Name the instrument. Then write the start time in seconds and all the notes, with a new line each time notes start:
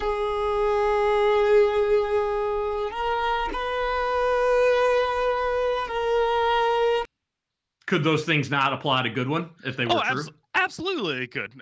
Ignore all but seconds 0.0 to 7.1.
violin
0.00 G#4
2.90 A#4
3.52 B4
5.87 A#4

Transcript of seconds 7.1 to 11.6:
Could those things not apply to Goodwin if they were Oh, true? abs- absolutely, it could.